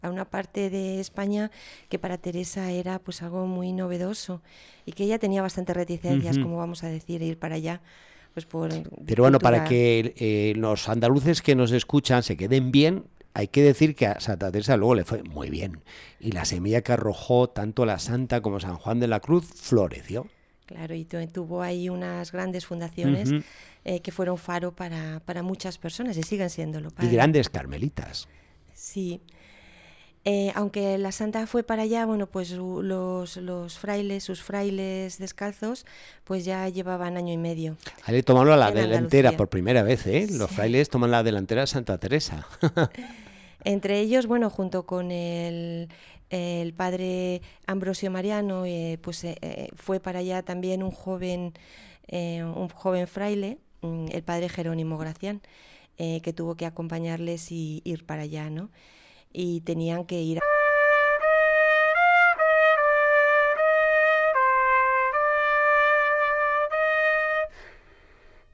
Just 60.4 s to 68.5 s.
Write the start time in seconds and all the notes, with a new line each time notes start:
60.40 D5
61.20 D#5
61.94 F5
62.38 D#5
62.76 D5
63.56 D#5
64.34 C5
65.12 D5
66.70 D#5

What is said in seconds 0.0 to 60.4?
a una parte de España que para Teresa era pues algo muy novedoso y que ella tenía bastantes reticencias, como vamos a decir, ir para allá. Pues por Pero bueno, para que eh, los andaluces que nos escuchan se queden bien, hay que decir que a Santa Teresa luego le fue muy bien. Y la semilla que arrojó tanto la Santa como San Juan de la Cruz floreció. Claro, y tu- tuvo ahí unas grandes fundaciones Ujú. eh, que fueron faro para, para muchas personas y siguen siéndolo. Y padre. grandes carmelitas. Sí. Eh, aunque la santa fue para allá, bueno, pues los, los frailes, sus frailes descalzos, pues ya llevaban año y medio. Ahí le tomaron a la delantera por primera vez, ¿eh? Los Sí. frailes toman la delantera de Santa Teresa. Entre ellos, bueno, junto con el, el padre Ambrosio Mariano, eh, pues eh, eh, fue para allá también un joven, eh, un joven fraile, mm, el padre Jerónimo Gracián, eh, que tuvo que acompañarles y ir para allá, ¿no? Y tenían que ir